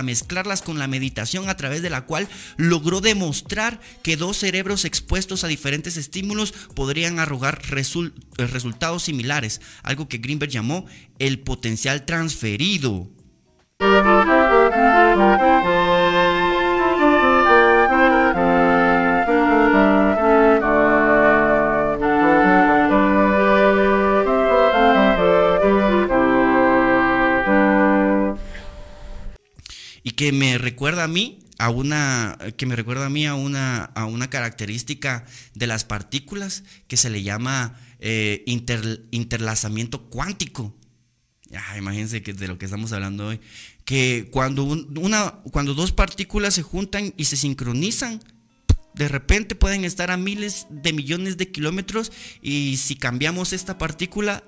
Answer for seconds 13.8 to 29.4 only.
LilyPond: <<
  \new Staff \with { instrumentName = "flute" } { \time 4/4 \tempo 4 = 132 d''4 e''4 f''4 g''4 | a''1 | g''2 f''2~ | f''4 e''2 d''4~ |
d''2 fis''2 | d''2. e''4 | f''8 e''8 d''2 c''4~ | c''2 b'2 | }
  \new Staff \with { instrumentName = "oboe" } { \time 4/4 ais'8 a'8 g'4 a'4 ais'8 c''8~ | c''2. d''4~ | d''4 c''8 ais'8 a'2 | ais'2 a'4 fis'4~ |
fis'2 a'2 | b'2. c''4~ | c''2 b'4 g'4~ | g'1 | }
  \new Staff \with { instrumentName = "clarinet" } { \time 4/4 g'8 f'8 e'8 g'8 c'8 f'4 e'8 | f'1~ | f'4 e'4 c'2 | d'2 cis'4 a4~ |
a2 d'2~ | d'4 g'2. | c'4 a'4 g'8 f'8 e'4~ | e'2 d'2 | }
  \new Staff \with { instrumentName = "bassoon" } { \time 4/4 g4 c'8 ais8 a4 g8 c'8 | f2 f'8 e'8 d'8 c'8 | ais4 c'4 f2 | ais8 a8 g4 a4 d4~ |
d2~ d8 e8 fis8 d8 | g2. c'8 b8 | a8 g8 f4 g4 c4~ | c2 g2 | }
>>